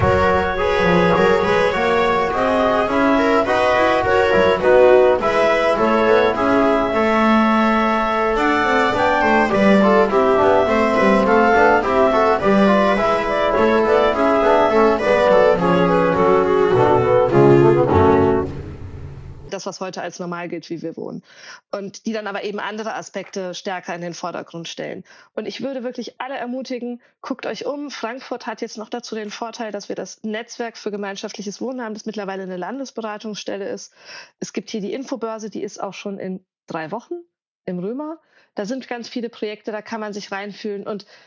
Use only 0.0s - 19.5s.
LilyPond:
<<
  \new Staff \with { instrumentName = "clarinet" } { \time 4/4 \tempo 4 = 104 cis''1 | dis''4 e''4 dis''4 cis''4 | b'4 e''4 cis''4 e''4~ | e''2~ e''8 fis''4 g''8~ |
g''8 d''4 e''2 f''8~ | f''8 e''4 d''4 e''8 d''8 cis''8 | d''8 e''4. d''4 cis''8 b'8 | a'8 gis'8 a'4 gis'4 fis'4 | }
  \new Staff \with { instrumentName = "viola" } { \time 4/4 ais'4 b'4 ais'8 b'8 cis''4 | gis'4. ais'8 b'4 ais'4 | fis'4 b'4 a'4 gis'4 | cis''2~ cis''8 d''4. |
c''8 b'8 a'8 g'4 c''8 b'8 a'8~ | a'8 g'8 a'8 b'2 a'8~ | a'8 gis'4 a'8 b'8 a'8 gis'4 | fis'2 f'4 cis'4 | }
  \new Staff \with { instrumentName = "trombone" } { \time 4/4 fis'4 gis'2 fis'4~ | fis'4 e'4 fis'4. e'8 | dis'4 e'2. | a'2.~ a'8 d'8~ |
d'8 g'8 f'8 e'8 d'8 c'4. | d'8 e'8 fis'8 g'8 f'8 e'4.~ | e'4 d'8 cis'8 b4 cis'4~ | cis'4 d'8 b8 gis8 a16 b16 a4 | }
  \new Staff \with { instrumentName = "double bass" } { \time 4/4 fis4. f8 fis8 gis8 ais4 | c'4 cis'4 dis'8 e'8 fis'8 fis8 | b4 gis4 a8 b8 cis'4 | a2~ a8 d'8 c'8 b8 |
a8 g4 c'8 b8 a8 g8 a8 | b8 c'4 g4 gis4 a8 | b8 cis'8 b8 a8 gis8 fis8 f4 | fis4 b,4 cis4 fis,4 | }
>>